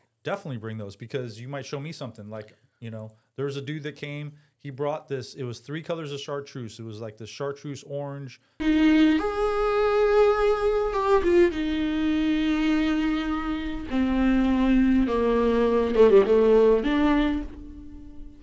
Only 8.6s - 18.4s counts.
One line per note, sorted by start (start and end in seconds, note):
8.60 9.19 D#4
9.19 10.93 G#4
10.93 11.22 G4
11.23 11.51 F4
11.51 13.86 D#4
13.90 15.07 C4
15.07 15.95 A#3
15.95 16.09 A3
16.10 16.24 G3
16.25 16.83 A3
16.83 17.42 D4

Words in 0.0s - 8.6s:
definitely bring those because you might show me something. Like, you know, there was a dude that came, he brought this, it was three colors of chartreuse. It was like the chartreuse orange,